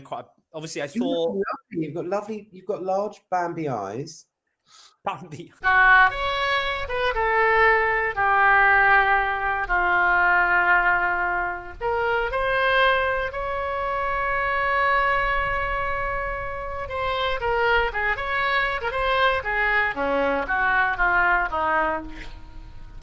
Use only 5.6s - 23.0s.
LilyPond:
\new Staff \with { instrumentName = "oboe" } { \time 4/4 \tempo 4 = 117 fis'4 cis''4. b'8 a'4~ | a'4 g'2. | f'1 | ais'4 c''2 cis''4~ |
cis''1~ | cis''2 c''4 ais'4 | gis'8 cis''4~ cis''16 ais'16 c''4 gis'4 | cis'4 fis'4 f'4 dis'4 | }